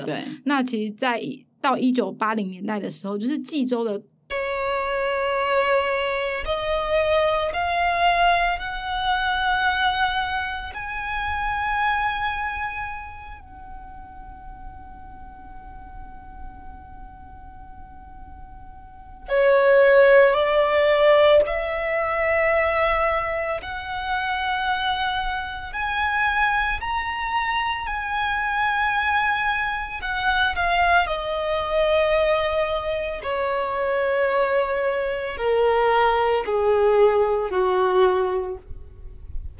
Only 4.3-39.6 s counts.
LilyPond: \new Staff \with { instrumentName = "violin" } { \time 4/4 \tempo 4 = 56 cis''2 dis''4 f''4 | fis''2 gis''2~ | gis''8 fis''2.~ fis''8~ | fis''2 cis''4 d''4 |
e''2 fis''2 | gis''4 ais''4 gis''2 | fis''8 f''8 dis''2 cis''4~ | cis''4 ais'4 gis'4 fis'4 | }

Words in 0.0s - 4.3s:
对。那其实，在到一九八零年代的时候，就是济州的